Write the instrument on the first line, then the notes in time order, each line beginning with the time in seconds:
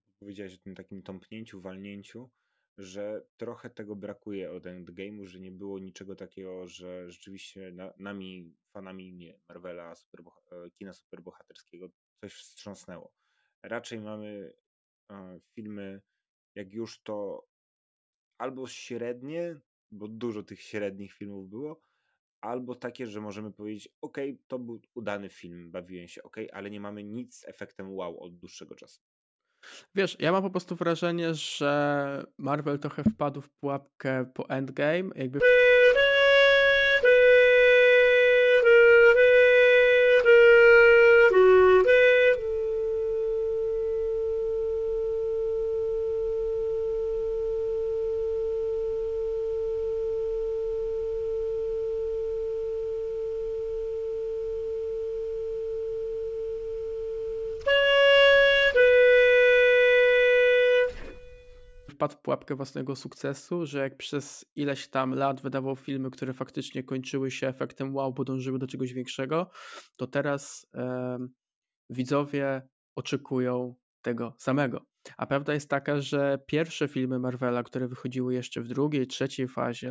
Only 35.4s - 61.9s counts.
clarinet
35.40 B4
35.95 C#5
37.03 B4
38.62 A#4
39.15 B4
40.24 A#4
41.31 F#4
41.84 B4
42.35 A4
57.66 C#5
58.74 B4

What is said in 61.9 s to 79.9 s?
wpadł w pułapkę własnego sukcesu, że jak przez ileś tam lat wydawał filmy, które faktycznie kończyły się efektem wow, bo dążyły do czegoś większego, to teraz e, widzowie oczekują tego samego. A prawda jest taka, że pierwsze filmy Marvela, które wychodziły jeszcze w drugiej, trzeciej fazie,